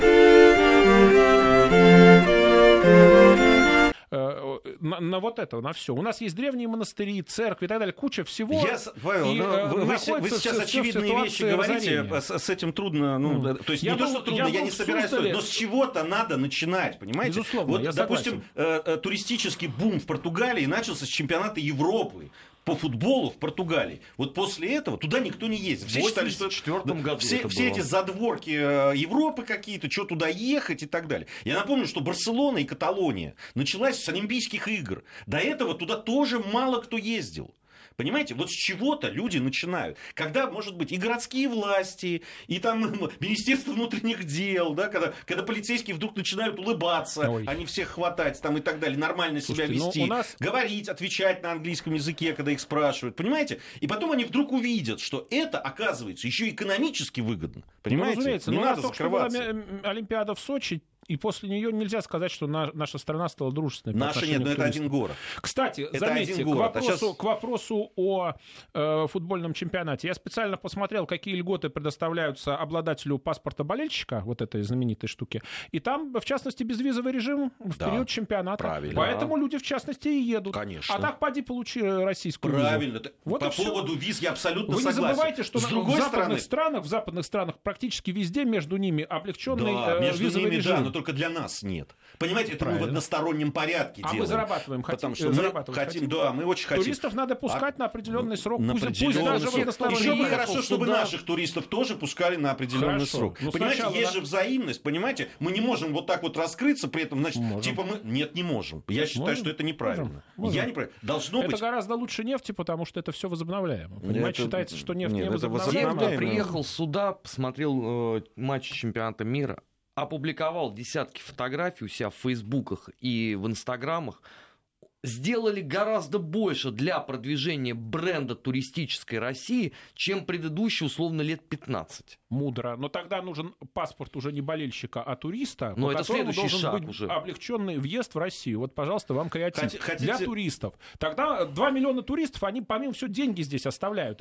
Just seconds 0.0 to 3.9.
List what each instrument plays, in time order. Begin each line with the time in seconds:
0.00 cello D4, viola F4, violin A4 F5
0.55 cello A#3, viola D4, violin G4
0.83 cello G3, viola A#3
1.11 viola C4, cello C4, violin E5
1.42 cello C3
1.69 cello F3, violin A4 F5
2.22 cello A#3, viola A#3, violin F4 D5
2.81 cello F3, viola G#3, violin C5
3.09 cello G3, viola A#3
3.36 cello A3, viola C4, violin F5
3.63 cello A#3, viola D4